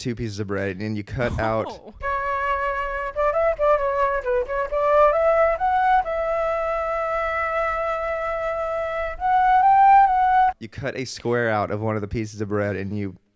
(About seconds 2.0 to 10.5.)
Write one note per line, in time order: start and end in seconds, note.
2.01 3.13 C#5
3.15 3.32 D5
3.32 3.55 E5
3.58 3.78 D5
3.78 4.22 C#5
4.23 4.45 B4
4.46 4.68 C#5
4.70 5.12 D5
5.12 5.57 E5
5.58 6.03 F#5
6.04 9.17 E5
9.18 9.62 F#5
9.62 10.06 G5
10.06 10.51 F#5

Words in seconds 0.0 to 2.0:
two pieces of bread, and you cut out Oh.